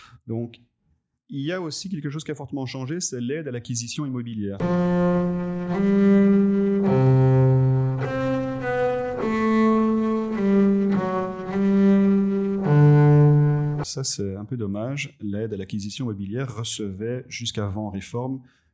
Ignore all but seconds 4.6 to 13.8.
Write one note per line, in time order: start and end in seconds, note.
4.60 5.73 F3
5.73 6.87 G3
6.87 8.02 C3
8.05 8.61 C4
8.61 9.18 B3
9.22 10.36 A3
10.36 10.94 G3
10.95 11.51 F#3
11.51 12.65 G3
12.65 13.80 D3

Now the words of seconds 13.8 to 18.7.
Ça, c'est un peu dommage. L'aide à l'acquisition immobilière recevait jusqu'avant réforme